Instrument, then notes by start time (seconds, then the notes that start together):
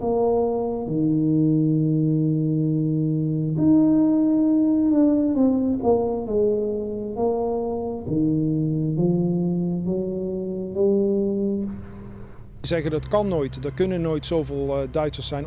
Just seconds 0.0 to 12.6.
tuba
0.00 A#3
0.86 D#3
3.57 D#4
4.91 D4
5.34 C4
5.82 A#3
6.26 G#3
7.16 A#3
8.07 D#3
8.97 F3
9.85 F#3
10.74 G3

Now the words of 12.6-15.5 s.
zeggen dat kan nooit. Er kunnen nooit zoveel Duitsers zijn